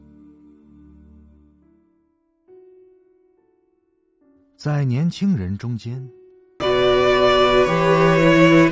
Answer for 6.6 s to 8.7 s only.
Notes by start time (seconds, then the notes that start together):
6.60 B2 F#4 B4 D5
7.64 E3 G4 C#5
8.18 E4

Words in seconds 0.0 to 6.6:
在年轻人中间，